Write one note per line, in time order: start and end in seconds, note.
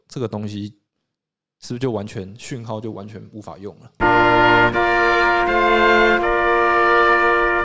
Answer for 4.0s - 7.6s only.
4.00 4.73 A#2
4.00 4.71 D4
4.00 4.73 F4
4.00 4.73 A#4
4.71 5.46 A#3
4.71 7.63 F4
4.71 5.47 A#4
4.71 5.46 D5
5.47 6.18 A3
5.47 6.20 C5
5.47 6.20 F5
6.18 7.64 A#3
6.18 7.65 A#4
6.18 7.65 D5